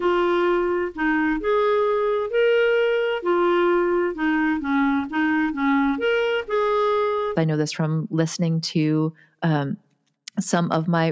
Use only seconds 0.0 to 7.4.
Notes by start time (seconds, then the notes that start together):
0.00 F4
0.95 D#4
1.40 G#4
2.30 A#4
3.22 F4
4.14 D#4
4.60 C#4
5.09 D#4
5.53 C#4
5.98 A#4
6.47 G#4